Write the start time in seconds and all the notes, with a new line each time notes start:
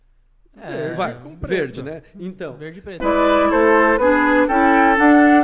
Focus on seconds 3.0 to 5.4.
3.00 G#3 E4 B4 D5
3.50 A3 A4 C5
3.97 B3 D4 G#4 B4
4.47 C#4 E4 A4 G5
4.96 D4 F#5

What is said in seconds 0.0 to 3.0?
É, Vai, com preto. verde, né? Então, Verde preto.